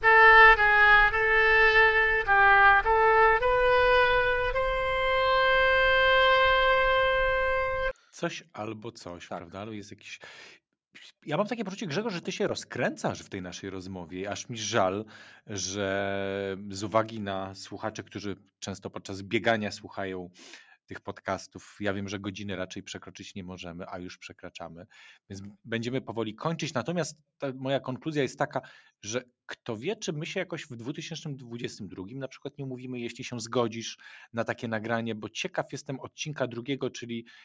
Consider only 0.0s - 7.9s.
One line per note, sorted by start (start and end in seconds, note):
0.03 0.57 A4
0.57 1.11 G#4
1.11 2.24 A4
2.26 2.83 G4
2.84 3.40 A4
3.40 4.53 B4
4.53 7.91 C5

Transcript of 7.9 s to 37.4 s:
Coś albo coś, tak. prawda? Ale jest jakiś. Ja mam takie poczucie, Grzegorz, że ty się rozkręcasz w tej naszej rozmowie. Aż mi żal, że z uwagi na słuchaczy, którzy często podczas biegania słuchają tych podcastów. Ja wiem, że godziny raczej przekroczyć nie możemy, a już przekraczamy, więc będziemy powoli kończyć. Natomiast moja konkluzja jest taka, że kto wie, czy my się jakoś w 2022 na przykład nie umówimy, jeśli się zgodzisz na takie nagranie, bo ciekaw jestem odcinka drugiego, czyli